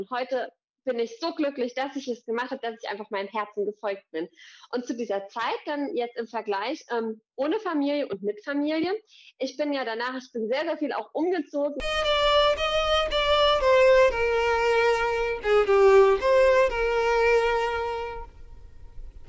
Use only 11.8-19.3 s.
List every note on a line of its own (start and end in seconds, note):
11.80 12.04 D#5
12.04 12.55 D5
12.57 13.08 D#5
13.11 13.60 D5
13.60 14.10 C5
14.10 15.39 A#4
15.43 15.66 G#4
15.66 16.18 G4
16.20 16.69 C5
16.69 18.24 A#4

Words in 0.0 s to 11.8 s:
Und heute bin ich so glücklich, dass ich es gemacht habe, dass ich einfach meinem Herzen gefolgt bin. Und zu dieser Zeit dann jetzt im Vergleich ähm, ohne Familie und mit Familie. Ich bin ja danach, ich bin sehr, sehr viel auch umgezogen.